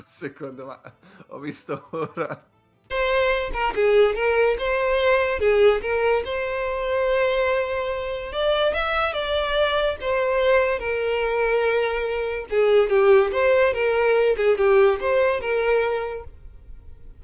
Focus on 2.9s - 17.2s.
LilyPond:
\new Staff \with { instrumentName = "violin" } { \time 4/4 \tempo 4 = 144 c''4. ais'8 gis'4 ais'4 | c''2 gis'4 ais'4 | c''1~ | c''4 d''4 e''4 d''4~ |
d''4 c''2 ais'4~ | ais'2. gis'4 | g'4 c''4 ais'4. gis'8 | g'4 c''4 ais'2 | }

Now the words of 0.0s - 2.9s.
un secondo, ma ho visto ora